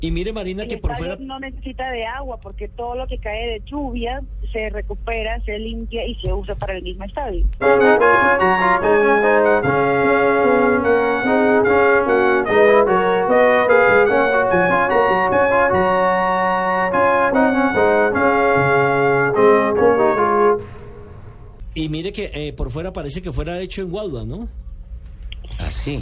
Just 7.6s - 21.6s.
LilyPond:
<<
  \new Staff \with { instrumentName = "trumpet" } { \time 4/4 \tempo 4 = 148 f''8 fis''8 gis''4 ais''4 gis''4~ | gis''8 fis''8 f''2. | fis''2 f''4 fis''4 | dis''4 cis''4 dis''4 f''4 |
fis''4 gis''4 ais''4 gis''4 | ais''2. gis''4 | fis''2 f''2~ | f''4 dis''4 cis''2 | }
  \new Staff \with { instrumentName = "horn" } { \time 4/4 gis'4 cis''2. | c''4 gis'2. | ais'4 gis'2 fis'4 | b'4 ais'4 b'2 |
cis''1~ | cis''1~ | cis''4 c''4 gis'2~ | gis'2~ gis'8 g'8 gis'4 | }
  \new Staff \with { instrumentName = "trombone" } { \time 4/4 cis'8 dis'8 f'4 fis'8 f'8 dis'8 cis'8 | dis'4 cis'2.~ | cis'4 dis'4 cis'2 | dis'8 e'8 fis'2 gis'4 |
cis'8 fis'4 f'8 fis'4. f'8 | fis'2. f'4 | dis'8 cis'8 dis'4 cis'2~ | cis'4 c'4 cis'8 dis'8 f'4 | }
  \new Staff \with { instrumentName = "tuba" } { \time 4/4 cis'8 c'8 ais8 cis'8 fis4 gis4~ | gis4 cis4 cis'4 b4 | ais4 c'4 cis'4 ais4 | gis4 fis4 b4 ais8 gis8 |
ais4 f8 cis'8 ais8 fis8 cis'4 | fis2. cis'4 | c'4 gis4 cis'4 cis4~ | cis4 gis4 ais4 gis4 | }
>>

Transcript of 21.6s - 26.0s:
Y mire que eh, por fuera parece que fuera hecho en Guadua, ¿no? Así.